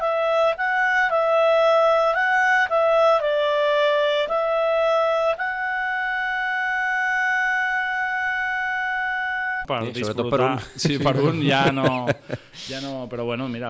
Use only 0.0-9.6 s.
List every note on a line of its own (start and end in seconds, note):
0.00 0.54 E5
0.57 1.10 F#5
1.10 2.14 E5
2.14 2.68 F#5
2.69 3.20 E5
3.20 4.28 D5
4.28 5.35 E5
5.37 9.65 F#5